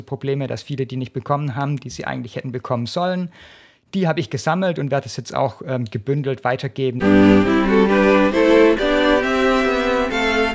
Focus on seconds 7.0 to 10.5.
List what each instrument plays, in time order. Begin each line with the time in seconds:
7.00 cello G2, viola B3, violin D4 G4
7.42 cello G3, viola C4, violin E4
7.67 violin F#4 A4
7.87 viola D4, violin G4 B4
8.31 cello A3, viola E4, violin A4 C5
8.77 cello B3, viola D4, violin G4 D5
9.19 viola C4, cello C4, violin E5
9.65 cello B3
10.09 cello A3, violin A4 F5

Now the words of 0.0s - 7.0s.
Probleme, dass viele die nicht bekommen haben, die sie eigentlich hätten bekommen sollen. Die habe ich gesammelt und werde es jetzt auch ähm, gebündelt weitergeben,